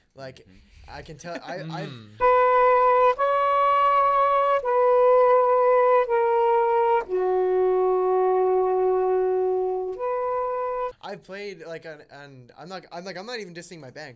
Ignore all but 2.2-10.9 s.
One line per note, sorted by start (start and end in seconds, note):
2.20 3.15 B4
3.16 4.61 C#5
4.62 6.06 B4
6.06 7.03 A#4
7.06 9.96 F#4
9.96 10.91 B4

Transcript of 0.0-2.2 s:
Like, I can tell. I, I've Mm.